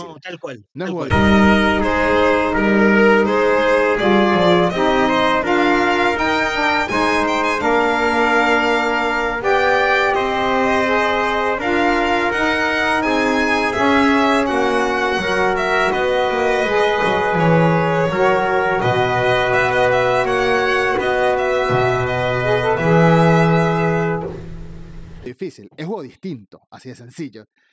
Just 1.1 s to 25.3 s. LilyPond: <<
  \new Staff \with { instrumentName = "violin" } { \time 4/4 \tempo 4 = 83 dis''4 c''4 ais'4 c''4 | d''4 dis''4 f''4 g''4 | gis''8 g''16 gis''16 f''2~ f''8 g''8~ | g''8 dis''2 f''4 fis''8~ |
fis''8 gis''4 e''4 fis''4. | e''8 dis''2 cis''4.~ | cis''8 dis''4 e''16 dis''16 e''8 fis''4 dis''8 | e''4 dis''4 e''2 | }
  \new Staff \with { instrumentName = "trumpet" } { \time 4/4 ais'4 gis'4 ais'4 gis'4~ | gis'4 g'8 c''8 ais'2 | c''4 ais'2~ ais'8 d''8~ | d''8 c''2 ais'4.~ |
ais'8 gis'2 fis'4 ais'8~ | ais'8 b'2. ais'8~ | ais'8 b'2 cis''4 b'8~ | b'1 | }
  \new Staff \with { instrumentName = "saxophone" } { \time 4/4 dis'1 | f'4 dis'4 f'4 dis'8 d'8 | dis'4 d'2~ d'8 g'8~ | g'4. gis'4 f'4 dis'8~ |
dis'4. cis'2 fis'8~ | fis'4. gis'2 fis'8~ | fis'1~ | fis'4. gis'16 a'16 gis'2 | }
  \new Staff \with { instrumentName = "double bass" } { \time 4/4 g4 gis4 g4 gis4 | g8 f8 c'4 d'4 dis'4 | gis4 ais2~ ais8 b8~ | b8 c'2 d'4 dis'8~ |
dis'8 c'4 cis'4 ais4 fis8~ | fis8 b8 ais8 gis8 fis8 e4 fis8~ | fis8 b,4 b4 ais4 b8~ | b8 b,4. e2 | }
>>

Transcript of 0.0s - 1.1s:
No, tal cual. No es tal juego cual.